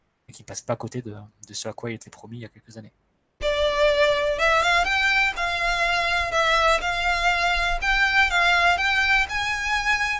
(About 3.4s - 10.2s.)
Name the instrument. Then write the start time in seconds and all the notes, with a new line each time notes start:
violin
3.41 D5
4.38 E5
4.62 F5
4.84 G5
5.36 F5
6.31 E5
6.81 F5
7.81 G5
8.30 F5
8.77 G5
9.29 G#5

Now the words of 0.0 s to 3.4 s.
qu'il passe pas à côté de, de ce à quoi il était promis il y a quelques années.